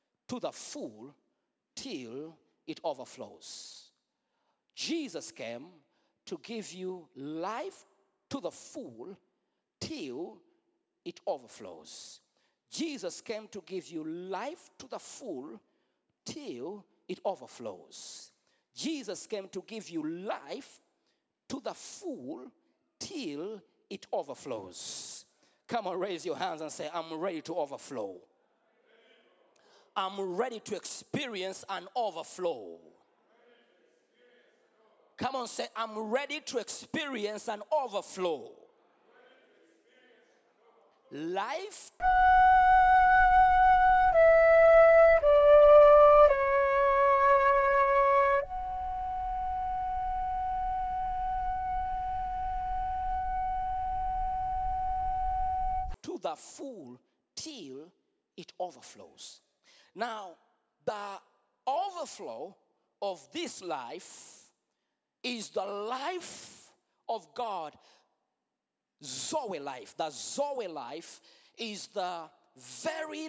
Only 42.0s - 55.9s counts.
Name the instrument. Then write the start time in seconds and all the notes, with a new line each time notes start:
flute
42.00 F#5
44.12 E5
45.21 D5
46.28 C#5
48.41 F#5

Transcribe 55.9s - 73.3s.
to the full till it overflows. Now, the overflow of this life is the life of God. Zoe life. The Zoe life is the very